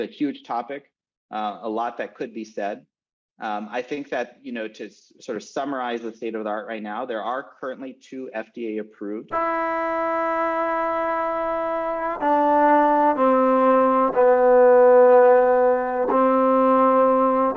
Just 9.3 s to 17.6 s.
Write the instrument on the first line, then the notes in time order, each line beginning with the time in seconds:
trombone
9.32 E4
12.20 D4
13.15 C4
14.14 B3
16.10 C4